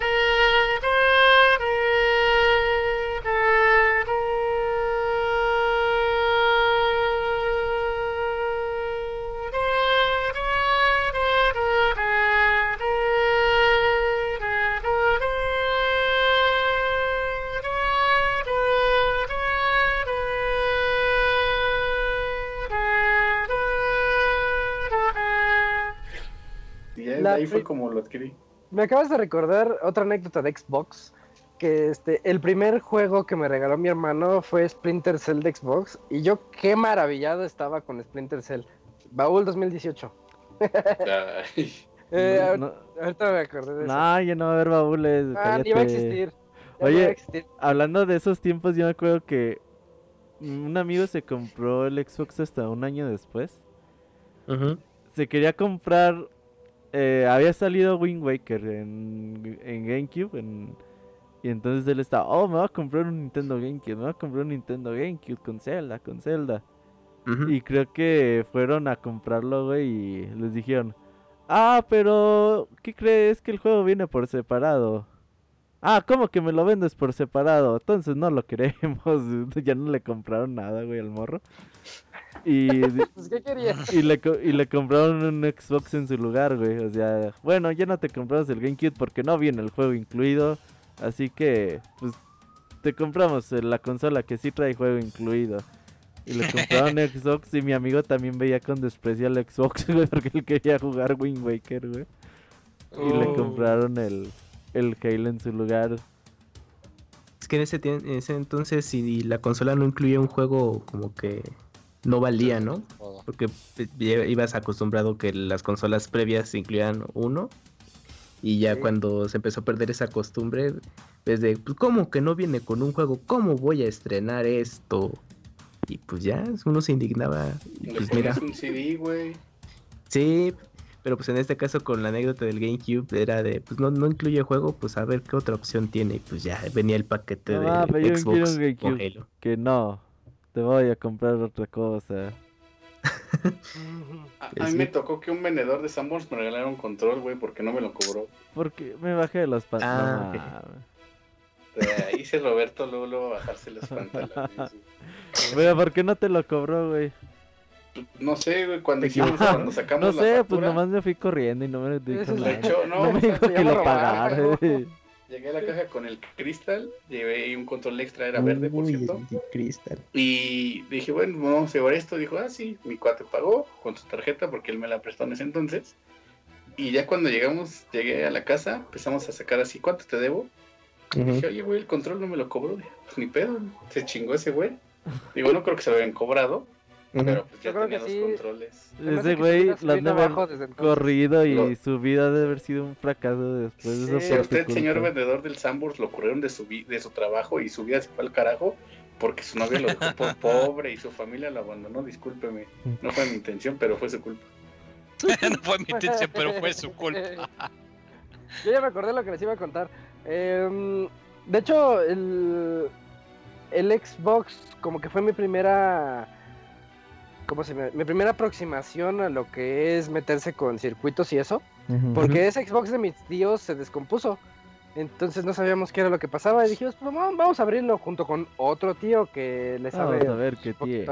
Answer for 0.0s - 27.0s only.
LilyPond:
\new Staff \with { instrumentName = "oboe" } { \time 4/4 \tempo 4 = 74 ais'4 c''4 ais'2 | a'4 ais'2.~ | ais'2.~ ais'8. c''16~ | c''8. cis''4 c''8 ais'8 gis'4 ais'16~ |
ais'4.~ ais'16 gis'8 ais'8 c''4~ c''16~ | c''4.~ c''16 cis''4 b'4 cis''16~ | cis''8. b'2.~ b'16 | gis'4 b'4.~ b'16 a'16 gis'4 | }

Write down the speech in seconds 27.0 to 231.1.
Y ya La ahí fue como lo adquirí. me acabas de recordar otra anécdota de Xbox. Que este, el primer juego que me regaló mi hermano fue Splinter Cell de Xbox. Y yo qué maravillado estaba con Splinter Cell. Baúl 2018. Ay, Eh, No, ahor- no, Ahorita me acordé de eso. no, ya no va a haber baúles. ah, ni va a existir. Ya Oye, a existir. Hablando de esos tiempos, yo me acuerdo que un amigo se compró el Xbox hasta un año después. Ujú. Se quería comprar. eh, había salido Wind Waker en, en GameCube. en- y entonces él estaba, oh, me voy a comprar un Nintendo GameCube. Me voy a comprar un Nintendo GameCube con Zelda, con Zelda. Y creo que fueron a comprarlo, güey, y les dijeron, ah, pero, ¿qué crees que el juego viene por separado? Ah, ¿cómo que me lo vendes por separado? Entonces no lo queremos. ya no le compraron nada, güey, al morro. Y, Pues, ¿qué y, le, y le compraron un Xbox en su lugar, güey. O sea, bueno, ya no te compramos el GameCube porque no viene el juego incluido. Así que, pues, te compramos la consola que sí trae juego incluido. Y le compraron Xbox y mi amigo también veía con desprecio al Xbox, güey, porque él quería jugar Wind Waker, güey. Y le Oh. compraron el, el Halo en su lugar. Es que en ese, en ese entonces, si la consola no incluía un juego, como que no valía, ¿no? Porque eh, ibas acostumbrado que las consolas previas incluían uno. Y ya Sí. cuando se empezó a perder esa costumbre, desde, pues, ¿cómo que no viene con un juego? ¿Cómo voy a estrenar esto? Y pues ya, uno se indignaba. Y pues mira, un CD, güey. sí, pero pues en este caso con la anécdota del GameCube era de, pues no, no incluye juego, pues a ver qué otra opción tiene. Y pues ya venía el paquete No, de Ah, pero yo quiero Xbox un con GameCube. Halo. Que no, te voy a comprar otra cosa. A, a mí me tocó que un vendedor de Sanborns me regalara un control, güey, porque no me lo cobró. Porque me bajé de los Ah, pantalones. Eh, hice Roberto Lulo bajarse los pantalones. Pero ¿por qué no te lo cobró, güey? No sé, güey, cuando hicimos, cuando sacamos No la sé, pues nomás me fui corriendo y no me dijo nada. no, No me dijo que lo pagara. llegué a la caja con el cristal, llevé un control extra, era verde, por cierto. el Crystal. Y dije, bueno, vamos a llevar esto. Dijo, ah, sí, mi cuate pagó con su tarjeta porque él me la prestó en ese entonces. Y ya cuando llegamos, llegué a la casa, empezamos a sacar así, ¿cuánto te debo? Ujú. Dije, oye, güey, el control no me lo cobró. Pues ni pedo, se chingó ese güey. Digo, no creo que se lo habían cobrado. Pero pues ya Yo creo tenía que los sí. controles. Ese güey lo han de haber corrido y Lo- su vida debe haber sido un fracaso después de Sí. eso. Si por a tu usted, culpa. señor vendedor del Sambors, lo corrieron de su, vi- de su trabajo y su vida se fue al carajo porque su novia lo dejó por pobre y su familia lo abandonó, discúlpeme. No fue mi intención, pero fue su culpa. no fue mi intención, pero fue su culpa. Yo ya me acordé lo que les iba a contar. Em, de hecho, el, el Xbox como que fue mi primera... ¿Cómo se llama? Mi primera aproximación a lo que es meterse con circuitos y eso. Porque ese Xbox de mis tíos se descompuso. Entonces no sabíamos qué era lo que pasaba y dijimos, pues vamos vamos a abrirlo junto con otro tío que le sabe Vamos a ver qué tiene.